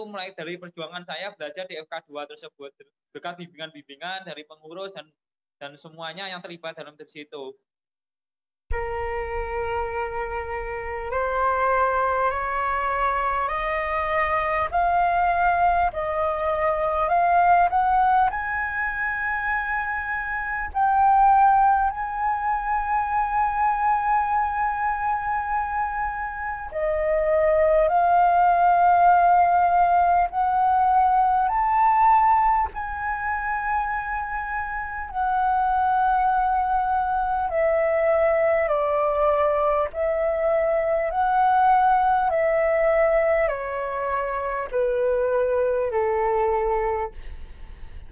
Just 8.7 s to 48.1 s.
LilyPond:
\new Staff \with { instrumentName = "flute" } { \time 4/4 \tempo 4 = 50 ais'2 c''4 cis''4 | dis''4 f''4 dis''4 f''8 fis''8 | gis''2 g''4 gis''4~ | gis''2. dis''4 |
f''2 fis''4 a''4 | gis''2 fis''2 | e''4 d''4 e''4 fis''4 | e''4 cis''4 b'4 a'4 | }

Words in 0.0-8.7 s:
mulai dari perjuangan saya belajar di FK2 tersebut. Dekat bimbingan-bimbingan dari pengurus dan dan semuanya yang terlibat dalam situ.